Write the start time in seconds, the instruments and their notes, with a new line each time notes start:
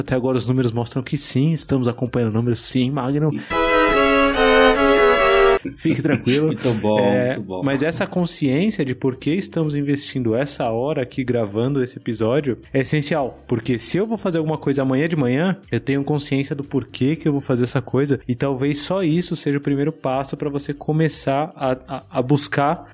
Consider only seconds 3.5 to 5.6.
3.50 cello E4, viola G#4, violin B4 E5
3.70 cello D#4
3.93 cello C#4, violin C#5
4.33 cello C4, viola A4, violin D#5 F#5
4.74 cello C#4, viola G#4, violin C#5 E5
4.98 cello B3
5.18 cello A#3, viola G4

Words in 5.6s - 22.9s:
Fique tranquilo. muito bom, é, muito bom. Mas essa consciência de por que estamos investindo essa hora aqui gravando esse episódio é essencial, porque se eu vou fazer alguma coisa amanhã de manhã, eu tenho consciência do porquê que eu vou fazer essa coisa e talvez só isso seja o primeiro passo para você começar a, a, a, buscar.